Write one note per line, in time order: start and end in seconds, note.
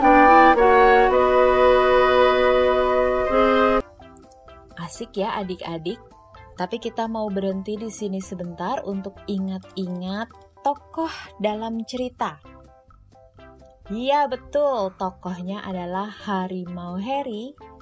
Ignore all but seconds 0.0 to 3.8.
0.00 0.54 B3
0.00 0.27 D4
0.00 0.56 D5
0.00 0.55 G5
0.27 0.54 E4
0.54 1.08 A#3
0.54 3.29 F#4
0.54 1.10 C#5
0.54 1.11 F#5
1.08 3.26 B3
1.08 3.25 B4
1.08 3.80 D#5
3.25 3.80 C4
3.25 3.80 G#4
3.25 3.79 C5